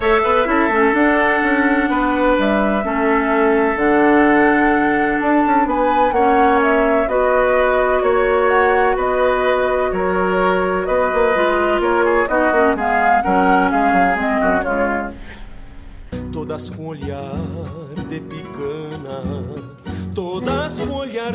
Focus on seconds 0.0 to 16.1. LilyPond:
<<
  \new Staff \with { instrumentName = "flute" } { \time 4/4 \tempo 4 = 127 e''2 fis''2~ | fis''4 e''2. | fis''2. a''4 | gis''4 fis''4 e''4 dis''4~ |
dis''4 cis''4 fis''4 dis''4~ | dis''4 cis''2 dis''4~ | dis''4 cis''4 dis''4 f''4 | fis''4 f''4 dis''4 cis''4 | }
  \new Staff \with { instrumentName = "oboe" } { \time 4/4 cis''8 b'8 a'2. | b'2 a'2~ | a'1 | b'4 cis''2 b'4~ |
b'4 cis''2 b'4~ | b'4 ais'2 b'4~ | b'4 ais'8 gis'8 fis'4 gis'4 | ais'4 gis'4. fis'8 f'4 | }
  \new Staff \with { instrumentName = "clarinet" } { \time 4/4 a'4 e'8 cis'8 d'2~ | d'2 cis'2 | d'1~ | d'4 cis'2 fis'4~ |
fis'1~ | fis'1 | f'2 dis'8 cis'8 b4 | cis'2 c'4 gis4 | }
  \new Staff \with { instrumentName = "bassoon" } { \time 4/4 a8 b8 cis'8 a8 d'4 cis'4 | b4 g4 a2 | d2. d'8 cis'8 | b4 ais2 b4~ |
b4 ais2 b4~ | b4 fis2 b8 ais8 | gis4 ais4 b8 ais8 gis4 | fis4 gis8 fis8 gis8 fis,8 cis4 | }
>>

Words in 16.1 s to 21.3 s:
todas com olhar de picana. todas com olhar